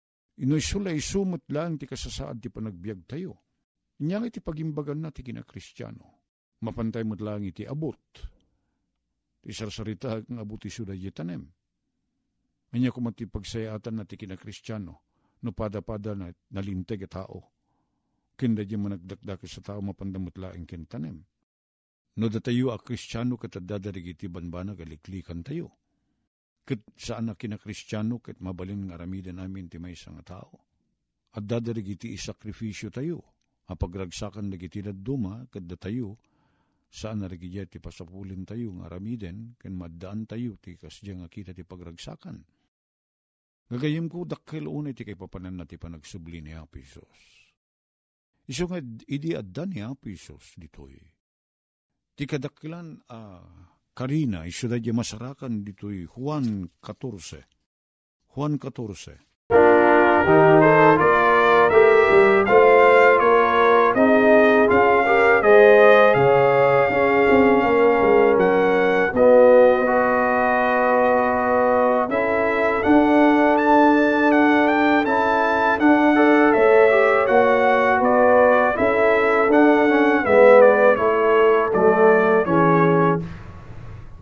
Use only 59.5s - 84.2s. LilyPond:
<<
  \new Staff \with { instrumentName = "trumpet" } { \time 4/4 \tempo 4 = 81 ais'4. c''8 d''4 e''4 | f''4 cis''4 dis''4 f''4 | dis''4 f''2. | fis''4 dis''2.~ |
dis''4 e''4 fis''4 a''4 | fis''8 g''8 a''4 fis''4 e''4 | fis''4 d''4 e''4 fis''4 | e''8 d''8 cis''4 d''4 cis''4 | }
  \new Staff \with { instrumentName = "horn" } { \time 4/4 f'4 g'8 a'8 ais'2 | c''4 ais'4 gis'4. ais'8 | c''4 cis''4 gis'4 ais'4~ | ais'4 fis'4 b'2~ |
b'4 a'2.~ | a'2~ a'8 d''8 cis''4~ | cis''4 b'4 a'2 | b'4 a'2 gis'4 | }
  \new Staff \with { instrumentName = "trombone" } { \time 4/4 d'4 dis'4 f'4 g'4 | f'2 dis'4 f'8 g'8 | gis'2 cis'2~ | cis'4 b4 fis'2~ |
fis'4 e'4 d'2~ | d'4 e'4 d'8 a'4 g'8 | fis'2 e'4 d'8 cis'8 | b4 e'4 a4 cis'4 | }
  \new Staff \with { instrumentName = "tuba" } { \time 4/4 ais4 dis4 ais4 a8 g8 | a4 ais4 c'4 cis'4 | gis4 cis4 cis'8 c'8 ais8 gis8 | fis4 b2.~ |
b4 cis'4 d'2~ | d'4 cis'4 d'4 a4 | ais4 b4 cis'4 d'4 | gis4 a4 fis4 e4 | }
>>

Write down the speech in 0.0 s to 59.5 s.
Inoy sulay sumot lang ti kasasaad ti panagbiag tayo. Inyang iti pagimbagan na ti kinakristyano. Mapantay mo't lang iti abot. Ti sarsarita ang abot ti suda tanem. Anya kumati pagsayatan na ti kinakristyano. No pada-pada na nalinteg at tao. Kinda di managdakdak sa tao mapandamot laing kintanem. No datayo a kristyano katadadarig iti banbanag aliklikan tayo Kat saan na kinakristyano kat mabalin nga aramida namin ti may nga tao. At dadarig iti isakripisyo tayo. Apagragsakan dagiti duma kat da tayo. Saan na rigidya ti pasapulin tayo nga aramiden ken maddaan tayo ti kasya nga kita ti pagragsakan. Gagayim ko dakkel unay ti kay papanan na ti panagsubli ni Apisos. Iso nga idi adda ni Apisos ditoy. Ti kadakkilan uh, Karina, iso da di masarakan dito'y Juan 14. Juan 14,